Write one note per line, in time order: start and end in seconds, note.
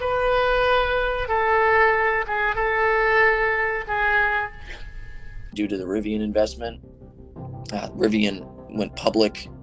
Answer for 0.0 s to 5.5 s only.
0.00 1.28 B4
1.28 2.25 A4
2.27 2.55 G#4
2.55 3.84 A4
3.87 4.52 G#4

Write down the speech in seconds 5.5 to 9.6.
due to the Rivian investment. Uh, Rivian went public